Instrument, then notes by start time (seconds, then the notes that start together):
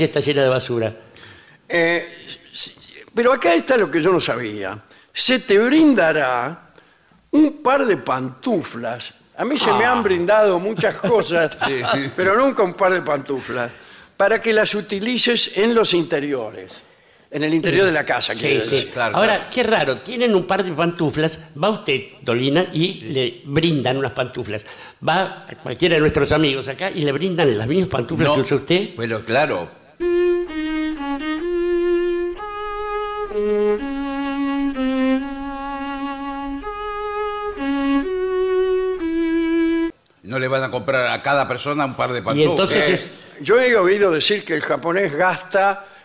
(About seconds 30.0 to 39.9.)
viola
30.00 F4
30.49 D#4
30.97 C#4
31.20 D#4
31.39 F4
32.38 G#4
33.30 G#3
33.78 C#4
34.74 C4
35.19 C#4
36.62 G#4
37.57 C#4
38.02 F#4
39.00 E4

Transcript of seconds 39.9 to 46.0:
no le van a comprar a cada persona un par de Y pantuflas. entonces Eh, es- yo he oído decir que el japonés gasta